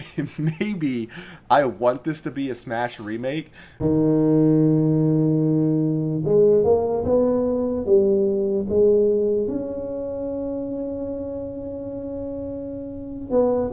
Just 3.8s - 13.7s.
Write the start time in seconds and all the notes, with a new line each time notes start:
3.80 D#3
6.25 G#3
6.63 A#3
7.04 B3
7.85 G3
8.69 G#3
9.48 C#4
13.30 B3